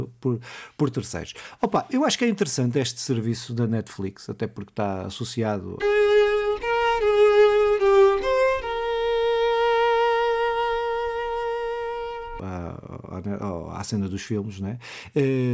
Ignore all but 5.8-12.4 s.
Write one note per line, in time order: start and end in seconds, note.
5.80 6.58 G#4
6.61 7.00 A#4
7.00 7.79 G#4
7.79 8.19 G4
8.22 8.61 C5
8.61 12.39 A#4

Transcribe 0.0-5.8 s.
por, por terceiros. Opa, eu acho que é interessante este serviço da Netflix, até porque está associado associado